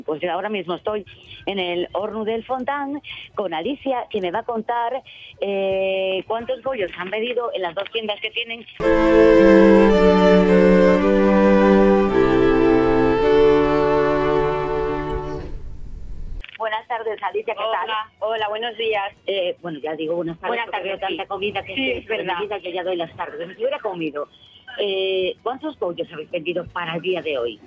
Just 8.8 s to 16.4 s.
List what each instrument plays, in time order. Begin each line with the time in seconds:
8.80 cello A3, viola E4, violin A4 C5
9.38 cello G3
9.89 cello F#3, viola D4, violin D5
10.47 violin C5
11.00 cello G3, violin G4 B4
12.07 cello C3, viola E4, violin A4
13.20 cello D3, viola D4, violin F#4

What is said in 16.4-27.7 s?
Buenas tardes, Alicia, ¿qué tal? Hola, hola, buenos días. Eh, bueno, ya digo buenas tardes, Buenas porque tardes, tanta comida que Sí, es verdad. que ya doy las tardes. Si hubiera comido, eh, ¿cuántos bollos habéis vendido para el día de hoy?